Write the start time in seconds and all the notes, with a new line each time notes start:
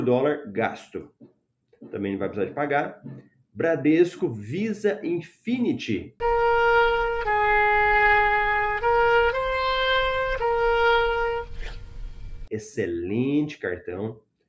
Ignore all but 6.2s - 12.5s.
6.20 A#4
7.25 G#4
8.81 A#4
9.32 C5
10.40 A#4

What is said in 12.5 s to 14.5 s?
excelente cartão.